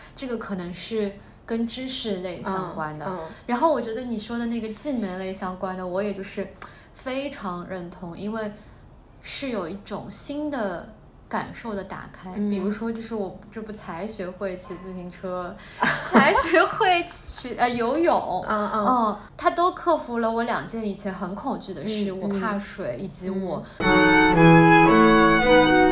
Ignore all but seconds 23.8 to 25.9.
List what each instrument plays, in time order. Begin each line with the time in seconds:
23.80 double bass F#3, clarinet D#4, flute A4, violin F#5
24.32 double bass E3, clarinet E4, flute G#4, violin G#5
24.86 double bass A3, flute C#5, violin F#5
25.39 double bass B3, clarinet D#4, flute B4
25.67 flute F#4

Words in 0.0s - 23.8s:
这个可能是。跟知识类相关的，然后我觉得你说的那个技能类相关的，我也就是非常认同，因为是有一种新的感受的打开。比如说，就是我这不才学会骑自行车，才学会骑呃游泳，嗯嗯，他都克服了我两件以前很恐惧的事，我怕水，以及我